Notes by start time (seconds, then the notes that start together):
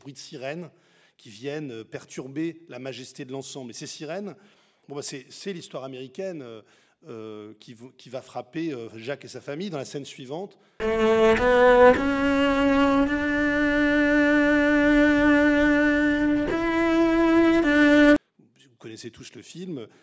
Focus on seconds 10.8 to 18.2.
10.80 A3
11.38 B3
11.96 C#4
13.07 D4
16.50 E4
17.63 D4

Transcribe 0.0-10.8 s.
bruits de sirènes qui viennent euh, perturber la majesté de l'ensemble. Et ces sirènes, bon bah c'est l'histoire américaine qui, qui, va frapper Jacques et sa famille dans la scène suivante